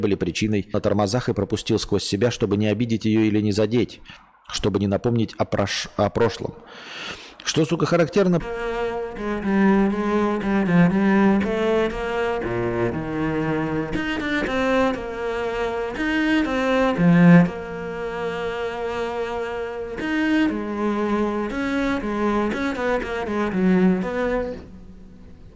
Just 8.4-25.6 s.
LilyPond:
\new Staff \with { instrumentName = "cello" } { \time 4/4 \tempo 4 = 119 ais4. gis8 g4 gis4 | g8 f8 g4 a4 ais4 | ais,4 dis2 dis'8 d'8 | c'4 ais2 dis'4 |
c'4 f4 ais2~ | ais2. dis'4 | gis2 cis'4 gis4 | cis'8 b8 ais8 gis8 fis4 b4 | }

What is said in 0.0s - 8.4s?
были причиной на тормозах и пропустил сквозь себя, чтобы не обидеть ее или не задеть, чтобы не напомнить о, прош... о прошлом. Что, сука, характерно,